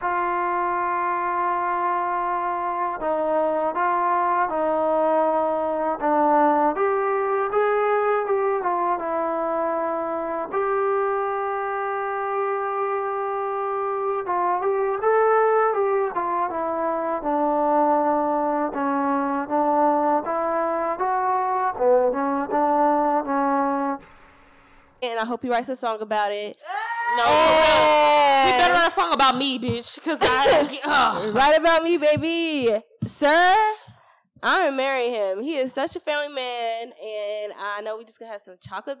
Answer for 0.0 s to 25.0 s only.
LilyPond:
\new Staff \with { instrumentName = "trombone" } { \time 4/4 \tempo 4 = 80 f'1 | dis'4 f'4 dis'2 | d'4 g'4 gis'4 g'8 f'8 | e'2 g'2~ |
g'2. f'8 g'8 | a'4 g'8 f'8 e'4 d'4~ | d'4 cis'4 d'4 e'4 | fis'4 b8 cis'8 d'4 cis'4 | }